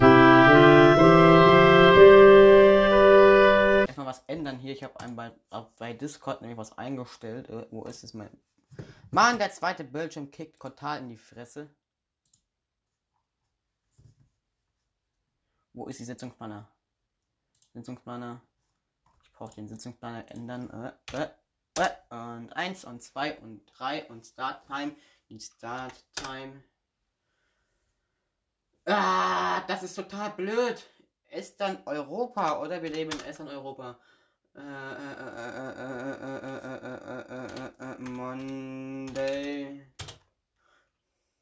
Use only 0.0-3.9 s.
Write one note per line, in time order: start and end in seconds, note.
0.00 0.46 C3
0.00 0.49 E4
0.00 0.96 G4
0.00 1.94 E5
0.46 0.95 D3
0.46 0.99 F4
0.96 1.44 E3
0.96 3.86 G4
0.96 2.90 C5
1.45 1.93 F3
1.95 3.86 G3
1.95 3.86 D5
2.90 3.86 B4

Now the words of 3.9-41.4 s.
erstmal was ändern hier. Ich habe bei, bei Discord nämlich was eingestellt. Äh, wo ist es mein. Mann, der zweite Bildschirm kickt total in die Fresse. Wo ist die Sitzungsplaner? Sitzungsplaner. Ich brauche den Sitzungsplaner ändern. Äh, äh, äh. Und 1 und 2 und 3 und Start Time. Die Start Time. Ah, das ist total blöd. Estland Europa, oder? Wir leben in Estland Europa. Monday.